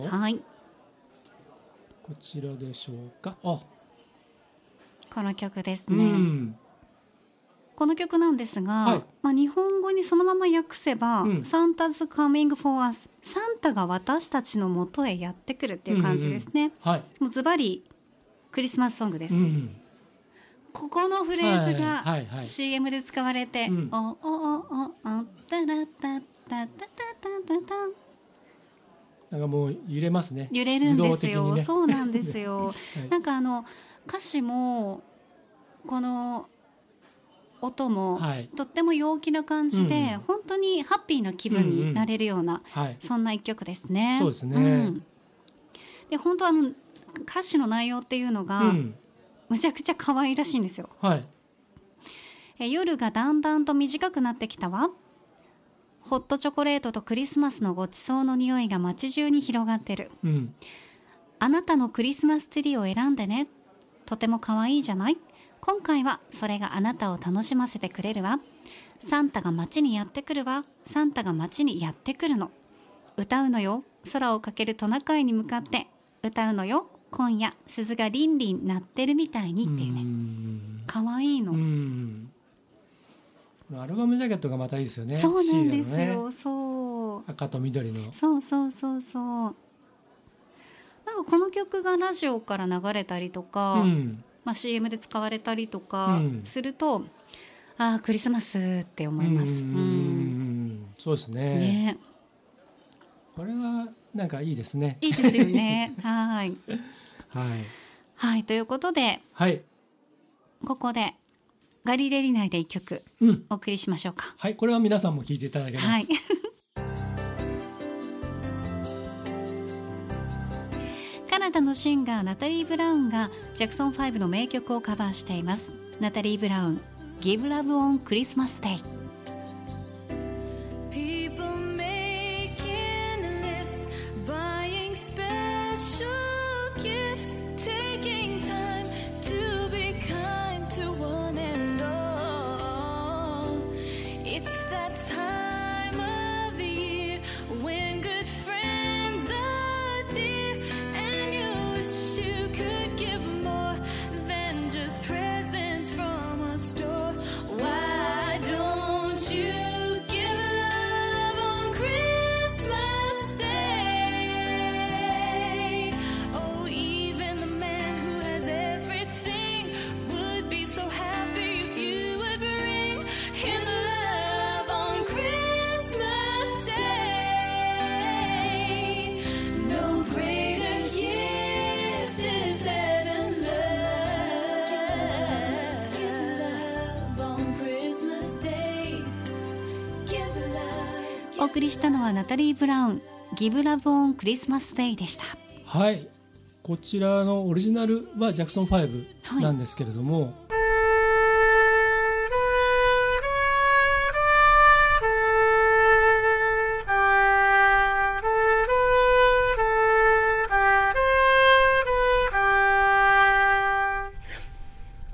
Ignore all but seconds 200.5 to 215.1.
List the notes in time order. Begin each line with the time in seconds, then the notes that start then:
200.50 A4
202.30 B4
203.21 C#5
204.13 D5
205.01 A4
206.87 G4
208.22 A4
208.67 B4
209.56 A4
210.49 G4
210.94 C5
211.85 B4
212.31 G4